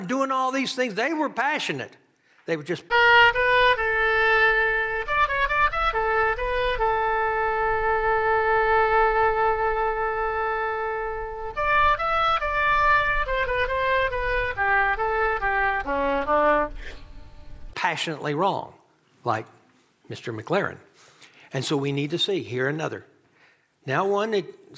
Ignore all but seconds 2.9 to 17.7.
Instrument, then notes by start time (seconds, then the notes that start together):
oboe
2.90 A#4
3.34 B4
3.76 A4
5.07 D5
5.28 C#5
5.48 D5
5.71 E5
5.93 A4
6.37 B4
6.78 A4
11.56 D5
11.98 E5
12.40 D5
13.26 C5
13.46 B4
13.67 C5
14.10 B4
14.56 G4
14.97 A4
15.40 G4
15.84 C#4
16.25 D4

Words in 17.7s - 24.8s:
passionately wrong, like Mr. McLaren. And so we need to see here another. Now, one that